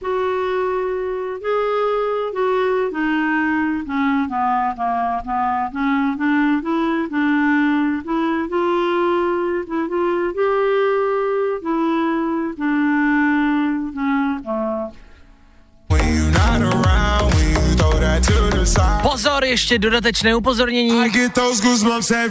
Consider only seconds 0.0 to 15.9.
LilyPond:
\new Staff \with { instrumentName = "clarinet" } { \time 4/4 \tempo 4 = 129 fis'2. gis'4~ | gis'4 fis'4~ fis'16 dis'4.~ dis'16~ | dis'16 cis'4 b4 ais4 b8.~ | b16 cis'4 d'4 e'4 d'8.~ |
d'4~ d'16 e'4 f'4.~ f'16~ | f'8. e'8 f'4 g'4.~ g'16~ | g'4 e'2 d'4~ | d'2 cis'4 a4 | }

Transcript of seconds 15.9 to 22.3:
When you're not around, Pozor, ještě dodatečné upozornění.